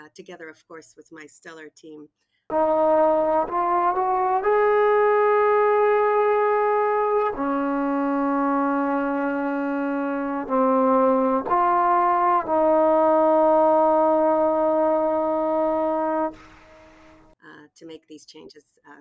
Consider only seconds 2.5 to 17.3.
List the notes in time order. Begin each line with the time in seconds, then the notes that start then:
2.50 D#4
3.47 F4
3.95 F#4
4.43 G#4
7.35 C#4
10.47 C4
11.49 F4
12.45 D#4